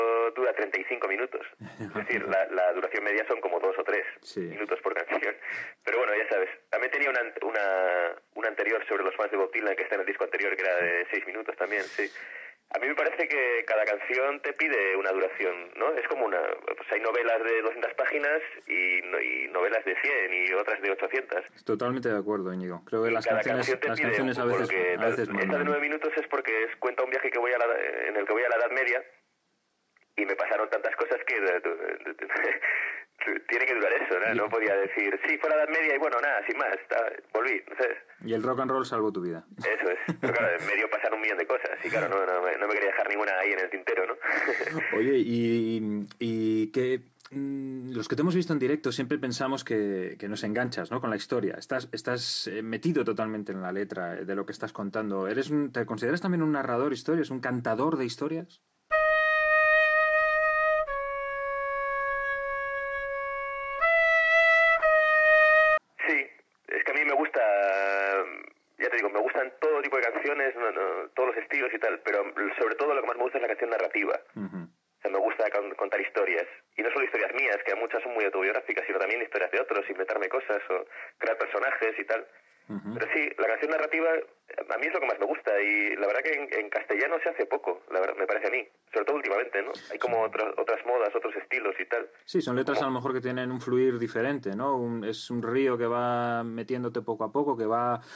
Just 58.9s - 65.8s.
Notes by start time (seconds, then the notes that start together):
58.91 D#5
60.86 C#5
63.80 E5
64.82 D#5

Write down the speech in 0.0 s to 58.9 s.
dura 35 minutos. Es decir, la, la duración media son como dos o tres minutos por canción. Pero bueno, ya sabes. También tenía una, una, una anterior sobre los fans de Bob Dylan que está en el disco anterior, que era de seis minutos también, sí. A mí me parece que cada canción te pide una duración, ¿no? Es como una... Pues hay novelas de 200 páginas y, y novelas de 100 y otras de 800. Totalmente de acuerdo, Íñigo. Creo que las canciones, canción te las pide canciones a veces, a veces Esta de mandan. nueve minutos es porque es, cuenta un viaje que voy a la, en el que voy a la Edad Media y me pasaron tantas cosas que tiene que durar eso, ¿no? No podía decir, sí, fue la Edad Media y bueno, nada, sin más, está- volví, no sé. Y el rock and roll salvó tu vida. Eso es. Pero claro, en medio pasaron un millón de cosas y claro, no, no, me- no me quería dejar ninguna ahí en el tintero, ¿no? Oye, ¿y, y qué, mm, los que te hemos visto en directo siempre pensamos que, que nos enganchas ¿no? con la historia. Estás, estás eh, metido totalmente en la letra de lo que estás contando. ¿Eres un- ¿Te consideras también un narrador de historias, un cantador de historias?